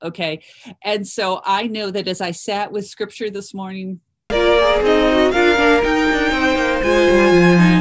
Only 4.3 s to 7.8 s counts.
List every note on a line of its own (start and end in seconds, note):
4.30 4.80 A#3
4.30 4.58 F4
4.30 4.80 A#4
4.30 4.81 D5
4.60 5.10 G#4
4.81 5.31 C4
4.81 5.32 D#4
4.81 5.31 D#5
5.11 5.33 F#4
5.31 5.58 D4
5.31 5.56 F4
5.31 6.32 A#4
5.31 5.81 F5
5.56 5.83 A#3
5.56 5.81 D4
5.82 6.82 D#4
5.82 6.09 D#4
5.82 6.82 G5
6.11 6.31 D4
6.31 6.55 C4
6.31 7.81 C5
6.55 6.80 A#3
6.82 7.08 G#3
6.82 7.58 F4
6.82 7.81 G#5
7.09 7.31 G3
7.31 7.81 F3
7.58 7.81 D#4